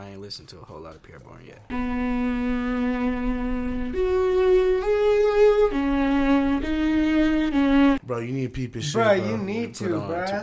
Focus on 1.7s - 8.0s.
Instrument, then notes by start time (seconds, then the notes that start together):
viola
1.70 B3
3.93 F#4
4.81 G#4
5.71 C#4
6.62 D#4
7.52 C#4